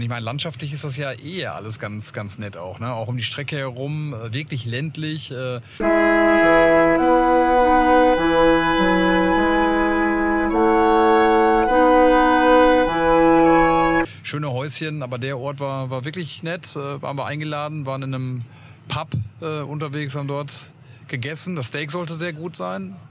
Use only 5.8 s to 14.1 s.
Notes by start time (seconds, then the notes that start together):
5.80 G#3 E4 G#4 E5
6.41 E3
6.97 B3 B4 F#5
7.59 D#4
8.15 E3 E4 G#5
8.77 F#3
9.35 G#3
10.49 A3 C#5 F#5
11.66 B3 D#4 B4
12.86 E3 E4 G#5
13.44 C#5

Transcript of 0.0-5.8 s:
Ich meine, landschaftlich ist das ja eh alles ganz, ganz nett auch. Ne? Auch um die Strecke herum, äh, wirklich ländlich, äh,